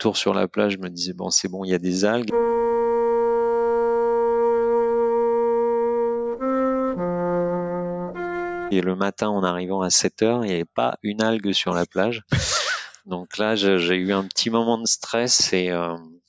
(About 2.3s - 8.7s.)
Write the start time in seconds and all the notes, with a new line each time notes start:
2.30 A#3
6.38 C4
6.95 F3
8.13 F4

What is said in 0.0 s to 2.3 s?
tour sur la plage, je me disais bon c'est bon, il y a des algues